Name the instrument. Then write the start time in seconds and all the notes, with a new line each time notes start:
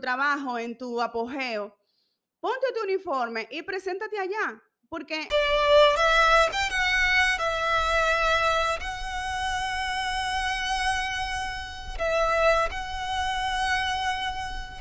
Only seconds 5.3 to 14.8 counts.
violin
5.30 D5
5.96 E5
6.52 G5
6.70 F#5
7.38 E5
8.80 F#5
11.98 E5
12.71 F#5